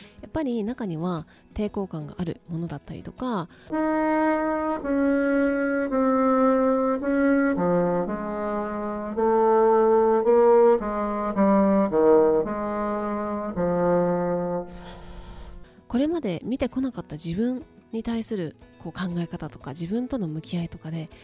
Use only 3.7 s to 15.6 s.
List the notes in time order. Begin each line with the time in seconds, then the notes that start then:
3.70 D#4
4.83 C#4
5.90 C4
7.00 C#4
7.56 F3
8.06 G#3
9.15 A3
10.23 A#3
10.79 G#3
11.35 G3
11.90 D#3
12.44 G#3
13.55 F3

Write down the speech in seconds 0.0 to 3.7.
やっぱり中には抵抗感があるものだったりとか